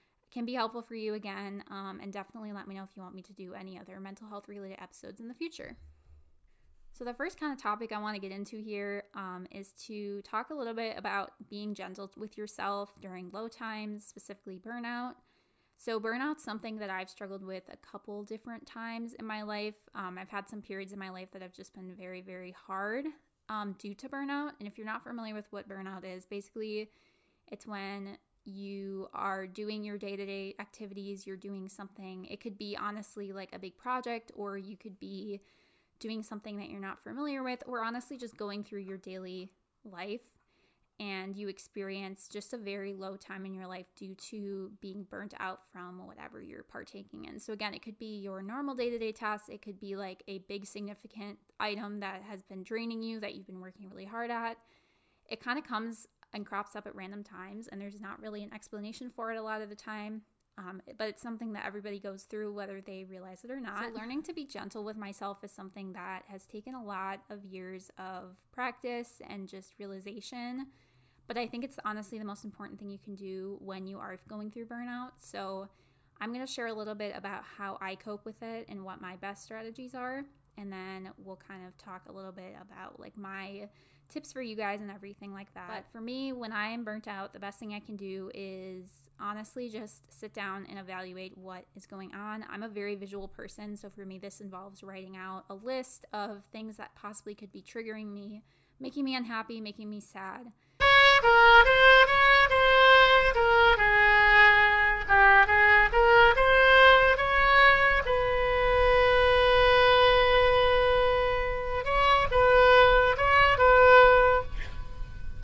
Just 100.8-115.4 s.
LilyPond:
\new Staff \with { instrumentName = "oboe" } { \time 4/4 \tempo 4 = 141 cis''4 ais'4 c''4 cis''4 | c''2 ais'4 gis'4~ | gis'2 g'4 gis'4 | ais'4 c''2 cis''4~ |
cis''4 b'2.~ | b'1~ | b'2 cis''4 b'4~ | b'4 cis''4 b'2 | }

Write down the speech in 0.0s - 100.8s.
can be helpful for you again, um, and definitely let me know if you want me to do any other mental health related episodes in the future. So, the first kind of topic I want to get into here um, is to talk a little bit about being gentle with yourself during low times, specifically burnout. So, burnout's something that I've struggled with a couple different times in my life. Um, I've had some periods in my life that have just been very, very hard um, due to burnout. And if you're not familiar with what burnout is, basically, it's when you are doing your day to day activities, you're doing something. It could be honestly like a big project, or you could be doing something that you're not familiar with, or honestly just going through your daily life and you experience just a very low time in your life due to being burnt out from whatever you're partaking in. So, again, it could be your normal day to day tasks, it could be like a big significant item that has been draining you that you've been working really hard at. It kind of comes and crops up at random times, and there's not really an explanation for it a lot of the time. Um, but it's something that everybody goes through, whether they realize it or not. So, learning to be gentle with myself is something that has taken a lot of years of practice and just realization. But I think it's honestly the most important thing you can do when you are going through burnout. So, I'm going to share a little bit about how I cope with it and what my best strategies are. And then we'll kind of talk a little bit about like my tips for you guys and everything like that. But for me, when I am burnt out, the best thing I can do is honestly just sit down and evaluate what is going on. I'm a very visual person, so for me, this involves writing out a list of things that possibly could be triggering me, making me unhappy, making me sad.